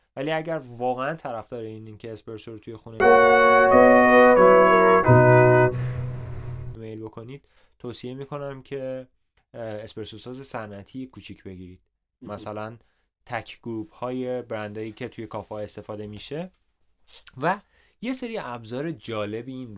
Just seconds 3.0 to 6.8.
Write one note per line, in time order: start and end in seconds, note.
3.00 3.70 A#3
3.00 4.36 F#4
3.00 4.03 C#5
3.00 3.69 F#5
3.70 4.36 B3
3.70 4.35 D#5
4.03 4.69 B4
4.35 5.05 F#3
4.35 5.03 E4
4.35 5.03 C#5
4.69 5.03 A#4
5.03 5.75 B2
5.03 5.71 D#4
5.03 5.74 F#4
5.03 5.72 B4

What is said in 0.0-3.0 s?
ولی اگر واقعا طرفدار این که اسپرسو رو توی خونه